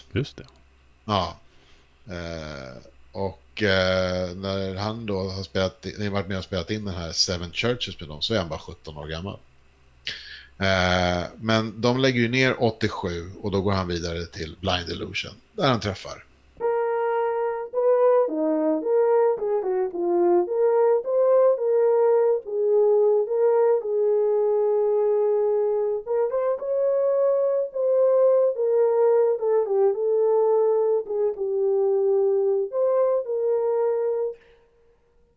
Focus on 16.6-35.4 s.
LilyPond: \new Staff \with { instrumentName = "horn" } { \time 4/4 \tempo 4 = 108 ais'2 b'4 dis'4 | ais'4 gis'8 fis'8 f'4 ais'4 | c''4 ais'4. gis'4. | ais'4 gis'2.~ |
gis'4 ais'8 c''8 cis''2 | c''4. ais'4. a'8 g'8 | a'2 gis'8 g'4.~ | g'4 c''4 ais'2 | }